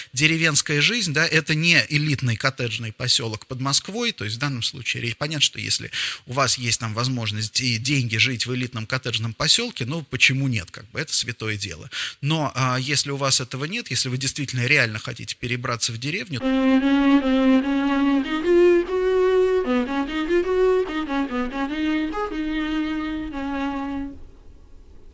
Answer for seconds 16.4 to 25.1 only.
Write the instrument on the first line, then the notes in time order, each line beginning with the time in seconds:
viola
16.40 C4
16.80 C#4
17.20 C4
17.62 C#4
18.24 D#4
18.43 F4
18.88 F#4
19.64 B3
19.86 C#4
20.07 D#4
20.28 F4
20.44 F#4
20.88 D#4
21.06 C#4
21.29 B3
21.51 C#4
21.69 D#4
22.12 G#4
22.31 D#4
23.31 C#4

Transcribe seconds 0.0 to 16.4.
деревенская жизнь, да, это не элитный коттеджный поселок под Москвой, то есть в данном случае речь, понятно, что если у вас есть там возможность и деньги жить в элитном коттеджном поселке, ну, почему нет, как бы, это святое дело. Но а, если у вас этого нет, если вы действительно реально хотите перебраться в деревню,